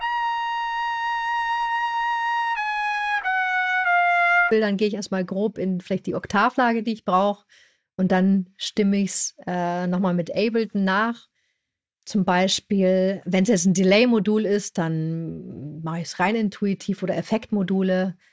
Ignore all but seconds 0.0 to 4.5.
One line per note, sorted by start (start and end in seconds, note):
0.00 2.56 A#5
2.56 3.20 G#5
3.23 3.85 F#5
3.85 4.50 F5